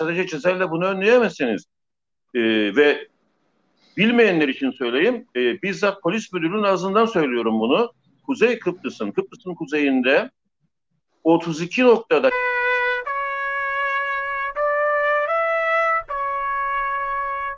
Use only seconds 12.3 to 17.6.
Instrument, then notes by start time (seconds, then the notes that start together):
trumpet
12.30 B4
13.05 C#5
14.55 D5
15.27 E5
16.08 C#5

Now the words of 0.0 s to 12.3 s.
sadece cezayla bunu önleyemezsiniz. E, ve bilmeyenler için söyleyeyim, e, bizzat polis müdürünün ağzından söylüyorum bunu. Kuzey Kıbrıs'ın, Kıbrıs'ın kuzeyinde 32 noktada